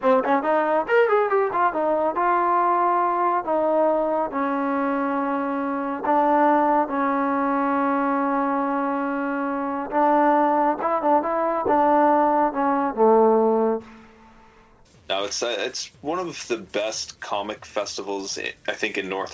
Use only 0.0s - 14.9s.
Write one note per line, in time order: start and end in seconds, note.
0.02 0.23 C4
0.24 0.42 C#4
0.42 0.86 D#4
0.88 1.08 A#4
1.08 1.29 G#4
1.29 1.51 G4
1.52 1.73 F4
1.73 2.15 D#4
2.15 3.44 F4
3.44 4.30 D#4
4.30 6.03 C#4
6.05 6.88 D4
6.88 9.90 C#4
9.91 10.77 D4
10.81 11.02 E4
11.02 11.22 D4
11.22 11.65 E4
11.67 12.53 D4
12.53 12.94 C#4
12.94 13.80 A3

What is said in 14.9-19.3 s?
No, it's uh, it's one of the best comic festivals I I think in North